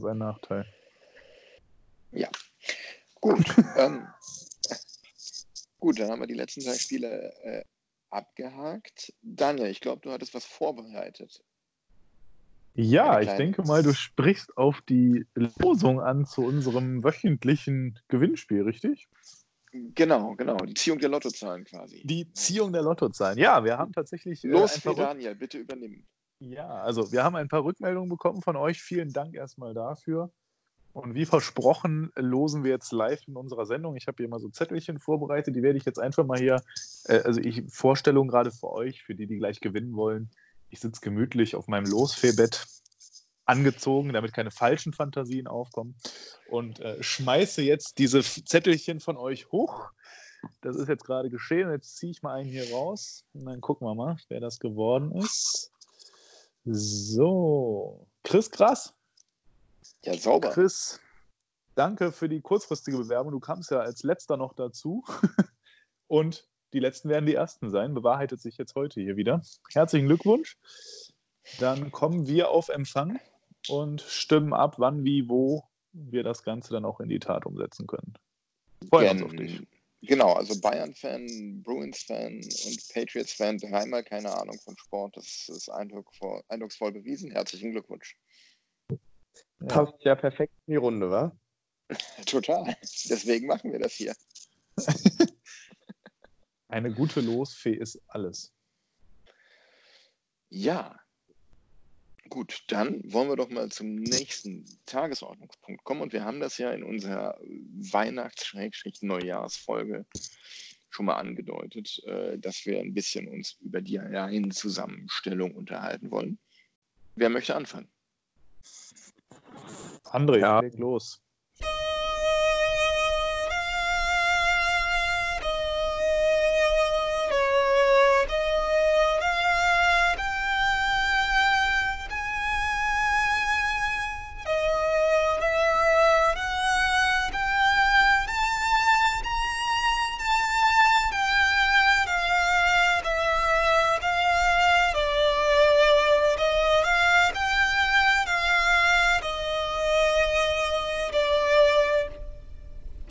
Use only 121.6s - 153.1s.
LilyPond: \new Staff \with { instrumentName = "violin" } { \time 4/4 \tempo 4 = 63 dis''2 f''2 | dis''2 cis''4 dis''4 | f''4 g''2 gis''4~ | gis''4. dis''4 e''4 fis''8~ |
fis''8 g''4 a''4 ais''4 a''8~ | a''8 g''4 f''4 e''4 f''8~ | f''8 d''4. dis''8 f''8 g''4 | f''4 dis''2 d''4 | }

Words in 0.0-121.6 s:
ein Nachteil. Gut. ähm, gut, dann haben wir die letzten drei Spiele äh, abgehakt. Daniel, ich glaube, du hattest was vorbereitet. Ja, ich denke mal, du sprichst auf die Losung an zu unserem wöchentlichen Gewinnspiel, richtig? Genau, genau. Die Ziehung der Lottozahlen quasi. Die Ziehung der Lottozahlen. Ja, wir haben tatsächlich äh, Los ein für Daniel, bitte übernimm. Ja, also wir haben ein paar Rückmeldungen bekommen von euch. Vielen Dank erstmal dafür. Und wie versprochen, losen wir jetzt live in unserer Sendung. Ich habe hier mal so Zettelchen vorbereitet, die werde ich jetzt einfach mal hier, äh, also ich Vorstellung gerade für euch, für die, die gleich gewinnen wollen. Ich sitze gemütlich auf meinem Losfehlbett angezogen, damit keine falschen Fantasien aufkommen und äh, schmeiße jetzt diese Zettelchen von euch hoch. Das ist jetzt gerade geschehen. Jetzt ziehe ich mal einen hier raus und dann gucken wir mal, wer das geworden ist. So, Chris Krass. Ja, sauber. Chris, danke für die kurzfristige Bewerbung. Du kamst ja als letzter noch dazu. Und die letzten werden die ersten sein. Bewahrheitet sich jetzt heute hier wieder. Herzlichen Glückwunsch. Dann kommen wir auf Empfang und stimmen ab, wann, wie, wo wir das Ganze dann auch in die Tat umsetzen können. Freuen uns auf dich. Gen- Genau, also Bayern-Fan, Bruins-Fan und Patriots-Fan, dreimal keine Ahnung von Sport. Das ist eindrucksvoll, eindrucksvoll bewiesen. Herzlichen Glückwunsch. Ja. passt ja perfekt in die Runde, wa? Total. Deswegen machen wir das hier. Eine gute Losfee ist alles. Ja. Gut, dann wollen wir doch mal zum nächsten Tagesordnungspunkt kommen. Und wir haben das ja in unserer Weihnachts-Neujahrsfolge schon mal angedeutet, äh, dass wir ein bisschen uns über die Reihenzusammenstellung unterhalten wollen. Wer möchte anfangen? André, Ja. leg los.